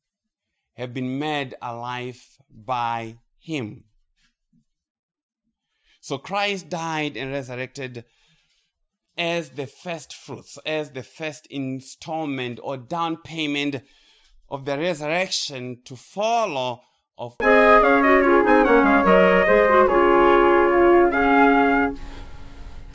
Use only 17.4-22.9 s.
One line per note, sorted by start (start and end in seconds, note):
17.40 17.81 C4
17.40 18.03 G#4
17.40 17.83 D#5
17.40 17.81 G#5
17.81 18.42 C#4
17.81 18.24 C#5
17.81 18.02 F5
18.02 18.23 F#4
18.02 18.21 D#5
18.21 18.43 F4
18.21 18.64 G#4
18.21 18.42 C#5
18.43 18.66 C4
18.43 18.63 D#4
18.43 18.64 G#5
18.63 18.82 A#3
18.63 19.04 C#4
18.63 19.46 C#5
18.63 18.85 F#5
18.82 19.03 G#3
18.82 19.05 F5
19.04 19.45 F#3
19.04 19.45 A#4
19.04 19.87 D#5
19.46 19.86 G#3
19.46 19.67 G#4
19.46 19.87 C5
19.68 19.89 F#4
19.86 21.92 C#3
19.86 21.10 F4
19.86 20.69 G#4
19.86 21.10 C#5
20.70 21.12 F4
21.10 21.92 C#4
21.10 21.94 G#4
21.10 21.92 F5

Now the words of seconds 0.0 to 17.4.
have been made alive by him. So Christ died and resurrected as the first fruits, as the first installment or down payment of the resurrection to follow of